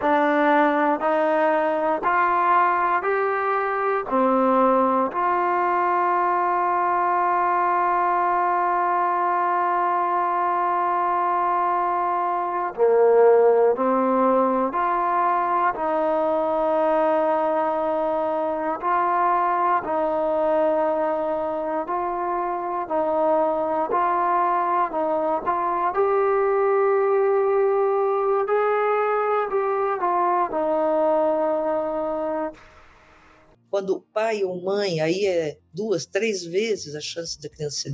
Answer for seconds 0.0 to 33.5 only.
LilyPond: \new Staff \with { instrumentName = "trombone" } { \time 4/4 \tempo 4 = 59 d'4 dis'4 f'4 g'4 | c'4 f'2.~ | f'1~ | f'8 ais4 c'4 f'4 dis'8~ |
dis'2~ dis'8 f'4 dis'8~ | dis'4. f'4 dis'4 f'8~ | f'8 dis'8 f'8 g'2~ g'8 | gis'4 g'8 f'8 dis'2 | }